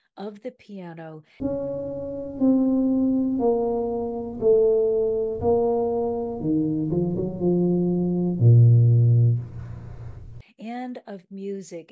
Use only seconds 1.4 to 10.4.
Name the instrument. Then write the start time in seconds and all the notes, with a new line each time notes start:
tuba
1.40 C#4
2.39 C4
3.39 A#3
4.40 A3
5.40 A#3
6.40 D#3
6.90 F3
7.16 F#3
7.39 F3
8.39 A#2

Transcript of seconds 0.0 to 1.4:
of the piano